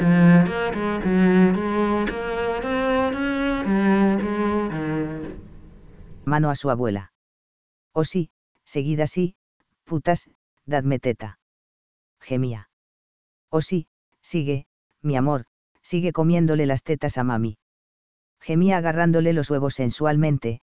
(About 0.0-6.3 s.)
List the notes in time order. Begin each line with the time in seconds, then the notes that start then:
0.00 F3
0.46 A#3
0.73 G#3
1.04 F#3
1.54 G#3
2.09 A#3
2.62 C4
3.13 C#4
3.65 G3
4.21 G#3
4.70 D#3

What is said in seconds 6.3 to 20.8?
mano a su abuela. Oh sí, seguid así, putas, dadme teta gemía. Oh sí, sigue, mi amor, sigue comiéndole las tetas a mami. Gemía agarrándole los huevos sensualmente,